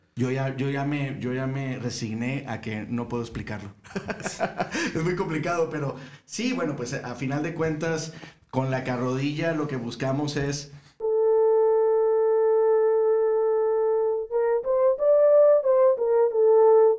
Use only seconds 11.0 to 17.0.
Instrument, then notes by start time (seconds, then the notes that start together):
horn
11.00 A4
14.30 A#4
14.64 C5
14.98 D5
15.63 C5
15.97 A#4
16.31 A4